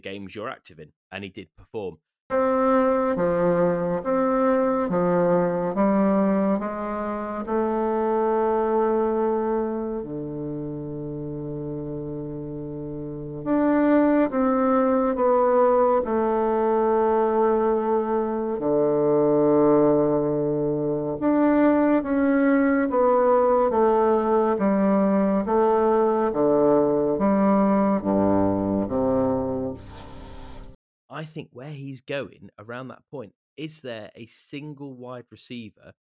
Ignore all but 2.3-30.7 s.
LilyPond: \new Staff \with { instrumentName = "bassoon" } { \time 4/4 \tempo 4 = 70 c'4 f4 c'4 f4 | g4 gis4 a2~ | a4 d2.~ | d4 d'4 c'4 b4 |
a2. d4~ | d2 d'4 cis'4 | b4 a4 g4 a4 | d4 g4 g,4 c4 | }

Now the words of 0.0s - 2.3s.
games you're active in, and he did perform.